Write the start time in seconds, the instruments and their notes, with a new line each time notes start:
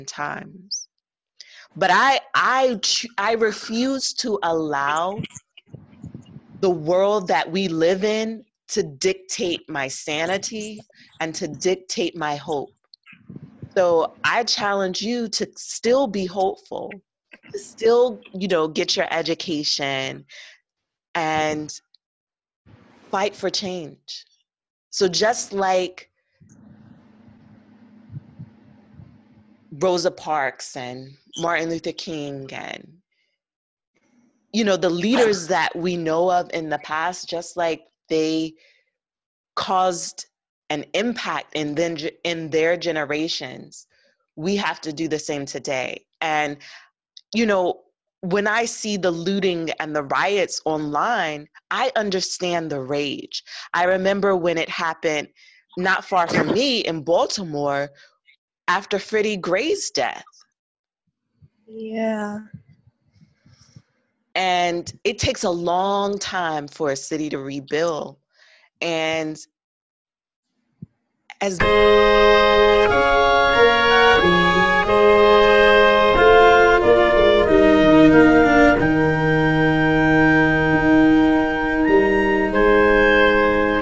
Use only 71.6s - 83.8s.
71.60 tuba G#3, cello G#4, oboe C5, clarinet D#5
72.88 tuba C#4, oboe C#5, clarinet F5
73.53 tuba A#3, cello A#4
73.89 clarinet F#5
74.18 tuba F3, cello G#4, clarinet G#5
74.53 tuba F#3
74.85 tuba G#3, oboe C5, clarinet D#5
76.15 tuba A3, cello F4, clarinet F5
76.80 tuba A#3, oboe A#4, clarinet D5
77.14 tuba G#3
77.44 tuba G3, cello D#4, clarinet D#5
77.79 tuba D#3
78.11 tuba A#3, clarinet F5
78.44 cello D4
78.78 tuba D#3, cello D#4, clarinet G5
80.72 tuba D#4
81.84 tuba G3, clarinet A#5
82.50 tuba G#3, oboe C5, clarinet G#5